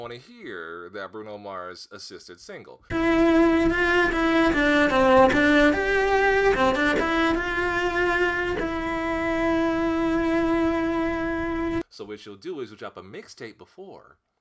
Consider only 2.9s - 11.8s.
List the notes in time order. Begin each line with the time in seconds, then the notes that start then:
2.90 E4
3.70 F4
4.12 E4
4.53 D4
4.90 C4
5.32 D4
5.73 G4
6.54 C4
6.75 D4
6.99 E4
7.34 F4
8.59 E4